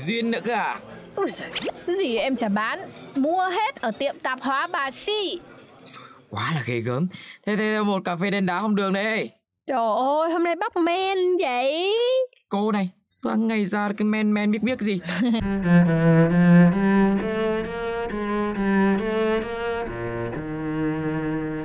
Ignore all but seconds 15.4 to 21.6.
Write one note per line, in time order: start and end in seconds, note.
15.41 15.63 G3
15.63 15.86 F3
15.86 16.30 E3
16.30 16.72 F3
16.72 17.17 G3
17.21 17.64 A3
17.64 18.09 A#3
18.10 18.55 G#3
18.55 18.98 G3
18.98 19.42 A3
19.42 19.87 A#3
19.87 20.32 A#2
20.35 21.65 D#3